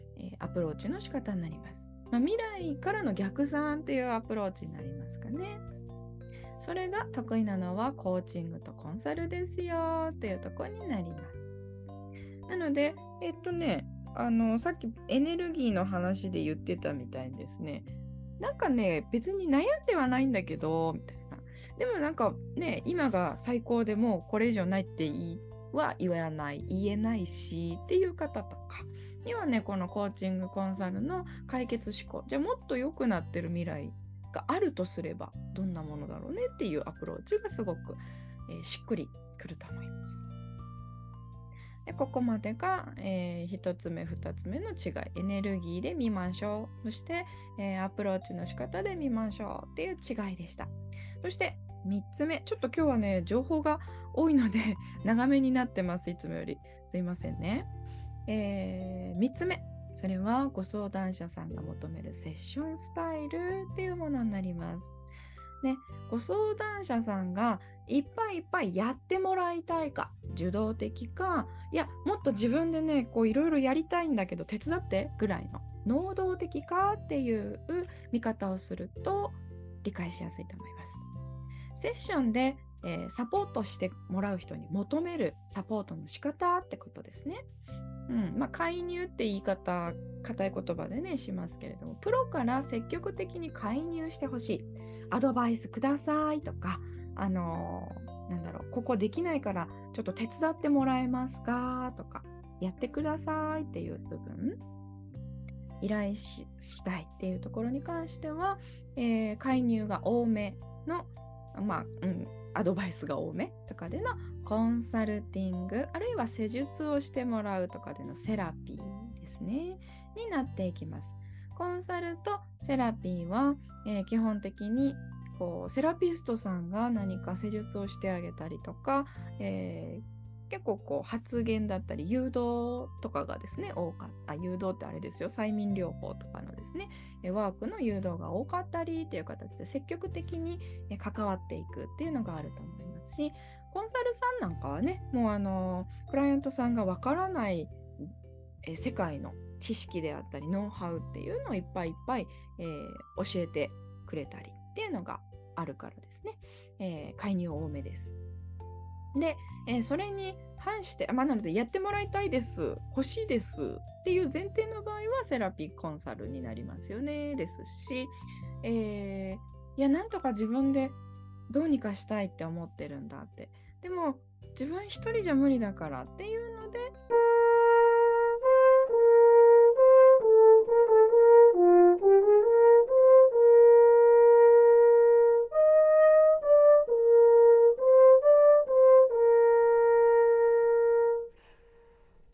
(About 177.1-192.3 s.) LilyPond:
\new Staff \with { instrumentName = "horn" } { \time 4/4 \tempo 4 = 135 ais'2. c''4 | ais'2 c''4 a'4 | ais'8 a'8 ais'4 f'4 g'8 gis'8 | ais'4 c''4 ais'2~ |
ais'2. dis''4~ | dis''4 d''4 ais'2 | c''4 d''4 c''4 ais'4~ | ais'1 | }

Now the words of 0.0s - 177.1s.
えー、アプローチの仕方になります。まあ、未来からの逆算っていうアプローチになりますかね。それが得意なのはコーチングとコンサルですよっていうとこになります。なので、えっとね、あの、さっきエネルギーの話で言ってたみたいですね、なんかね、別に悩んではないんだけど、みたいな。でもなんかね、今が最高でもこれ以上ないっていいは言わない、言えないしっていう方とかにはね、このコーチングコンサルの解決思考、じゃあもっと良くなってる未来があるとすればどんなものだろうねっていうアプローチがすごく、えー、しっくりくると思います。でここまでが、えー、1つ目2つ目の違い。エネルギーで見ましょう。そして、えー、アプローチの仕方で見ましょうっていう違いでした。そして 3つ目。ちょっと今日はね情報が多いので 長めになってますいつもより。すいませんね、えー、3つ目 それはご相談者さんが求めるセッションスタイルっていうものになりますね、ご相談者さんがいっぱいいっぱいやってもらいたいか受動的かいやもっと自分でねこういろいろやりたいんだけど手伝ってぐらいの能動的かっていう見方をすると理解しやすいと思います。セッションで、えー、サポートしてもらう人に求めるサポートの仕方ってことですね。うん。まあ、介入って言い方硬い言葉でねしますけれどもプロから積極的に介入してほしい。アドバイスくださいとかあのー、なんだろうここできないからちょっと手伝ってもらえますか？とかやってくださいっていう部分。依頼したいっていうところに関しては、えー、介入が多めのまあ、うん、アドバイスが多めとかでのコンサルティングあるいは施術をしてもらうとかでのセラピーですね。になっていきます。コンサルとセラピーは、えー、基本的にこうセラピストさんが何か施術をしてあげたりとか、えー結構こう発言だったり誘導とかがですね多かった。誘導ってあれですよ。催眠療法とかのですね。ワークの誘導が多かったりっていう形で積極的に関わっていくっていうのがあると思いますしコンサルさんなんかはねもうあのクライアントさんがわからないえ世界の知識であったりノウハウっていうのをいっぱいいっぱい、えー、教えてくれたりっていうのがあるからですね、えー、介入多めです。で、えー、それに反して、まあ、なのでやってもらいたいです、欲しいですっていう前提の場合はセラピーコンサルになりますよねですし、えー、いや、なんとか自分でどうにかしたいって思ってるんだって。でも、自分一人じゃ無理だからっていうので、